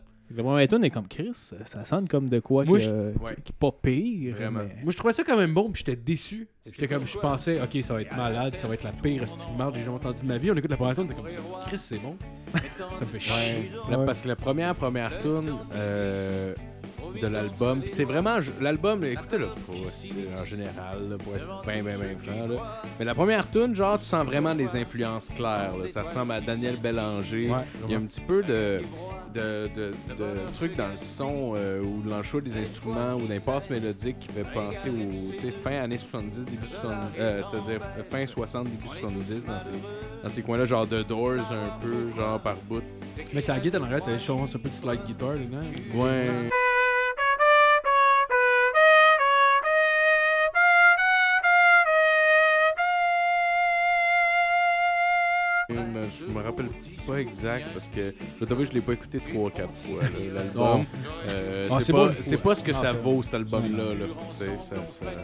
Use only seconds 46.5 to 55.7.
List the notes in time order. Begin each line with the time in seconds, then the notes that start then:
46.50 B4
47.17 C#5
47.38 D5
47.84 C#5
48.30 B4
48.73 D#5
49.18 C#5
49.63 D#5
50.54 F5
50.97 F#5
51.42 F5
51.85 D#5
52.77 F5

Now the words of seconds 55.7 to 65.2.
mais je me rappelle pas exact parce que je dois je l'ai pas écouté 3-4 fois là, l'album. Euh, Ah, c'est c'est pas, c'est fois. pas ce que Ah, ça c'est vaut cet album-là. Là. C'est- ça- ça-